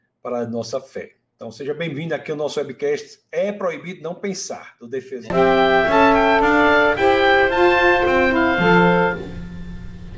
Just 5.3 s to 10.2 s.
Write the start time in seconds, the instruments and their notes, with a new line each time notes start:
5.30 double bass C4, saxophone G4, clarinet E5
5.36 oboe G5
5.87 double bass C#4, saxophone A4, oboe A5
6.14 oboe G5
6.40 double bass D4, clarinet D5, oboe F5
6.95 double bass E4, saxophone G4, clarinet C5, oboe G5
7.49 double bass F4, saxophone F4, oboe A5
8.05 double bass C4, oboe G5
8.29 saxophone E4, oboe F5
8.58 double bass F3, saxophone A4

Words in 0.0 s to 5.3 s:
para a nossa fé. Então, seja bem-vindo aqui ao nosso webcast. É proibido não pensar do Defesa é.